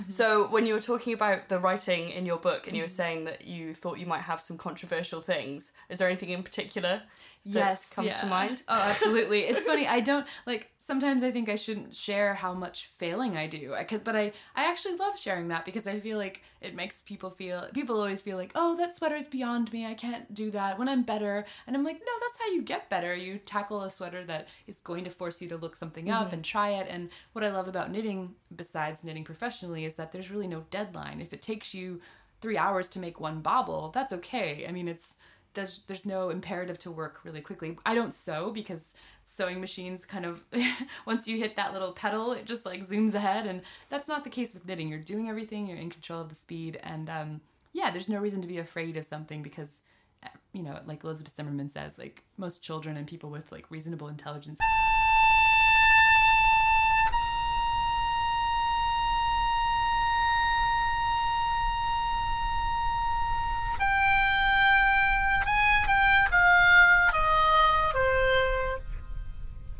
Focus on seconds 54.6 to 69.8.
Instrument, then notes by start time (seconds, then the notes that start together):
oboe
54.60 A5
57.12 A#5
63.79 G5
65.45 G#5
65.87 G5
66.31 F5
67.12 D#5
67.94 C5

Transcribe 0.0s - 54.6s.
So, when you were talking about the writing in your book and you were mm-hmm. saying that you thought you might have some controversial things, is there anything in particular yes comes yeah. to mind. Oh absolutely. It's funny i don't like sometimes i think i shouldn't share how much failing i do. I could but i i actually love sharing that because i feel like it makes people feel people always feel like oh that sweater is beyond me. I can't do that when i'm better. And i'm like no that's how you get better. You tackle a sweater that is going to force you to look something up mm-hmm. and try it. And what i love about knitting besides knitting professionally is that there's really no deadline. If it takes you three hours to make one bobble that's okay. I mean it's there's there's no imperative to work really quickly. I don't sew because sewing machines kind of once you hit that little pedal, it just like zooms ahead, and that's not the case with knitting. You're doing everything, you're in control of the speed, and um, yeah, there's no reason to be afraid of something because you know, like Elizabeth Zimmermann says, like most children and people with like reasonable intelligence